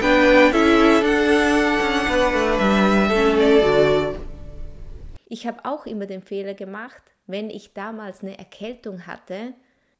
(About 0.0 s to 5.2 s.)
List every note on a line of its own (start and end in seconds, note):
0.00 0.51 B3
0.00 0.53 D4
0.00 0.52 B4
0.00 0.52 G5
0.51 1.01 C#4
0.51 1.02 E4
0.51 2.07 A4
0.51 1.04 E5
1.01 1.79 D4
1.01 3.09 D4
1.01 2.58 F#5
1.80 2.06 C#4
2.07 2.33 B3
2.07 3.07 B4
2.33 2.59 A3
2.58 3.10 G3
2.58 3.35 E5
3.07 3.61 A3
3.07 4.11 A4
3.15 3.61 C#4
3.39 4.16 D5
3.61 4.13 D3
3.61 4.13 F#4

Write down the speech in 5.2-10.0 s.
Ich habe auch immer den Fehler gemacht, wenn ich damals eine Erkältung hatte,